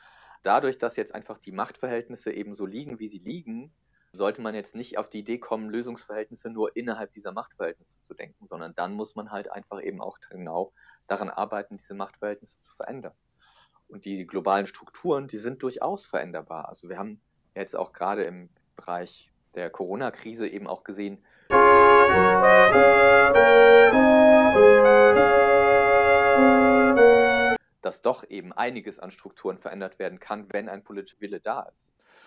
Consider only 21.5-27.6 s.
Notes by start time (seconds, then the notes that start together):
21.50 C#4 F4 G#4 C#5
22.08 F#3 F#4 A#4
22.39 C5 D#5
22.70 C#4 G#4 C#5 F5
23.33 A#3 A#4 G5
23.91 C4 D#4 D#5 G#5
24.52 G#3 G#4 C5
24.83 F#5
25.13 C#4 C#5 F5
26.35 C4
26.95 A#3 A#4 F#5